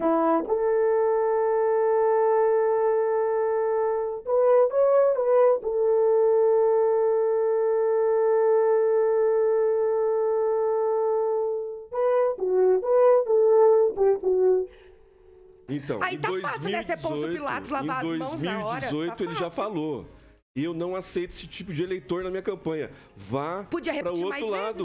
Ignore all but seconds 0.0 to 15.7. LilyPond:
\new Staff \with { instrumentName = "horn" } { \time 4/4 \tempo 4 = 131 e'4 a'2.~ | a'1~ | a'4~ a'16 b'4 cis''4 b'8.~ | b'16 a'2.~ a'8.~ |
a'1~ | a'1~ | a'2 b'4 fis'4 | b'4 a'4. g'8 fis'4 | }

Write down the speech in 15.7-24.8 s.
Então, Aí em tá fácil, né? Ser Pôncio 2018, Pilatos, lavar em as mãos na hora. 2018 tá ele já falou. Eu não aceito esse tipo de eleitor na minha campanha. Vá para o repetir outro mais lado.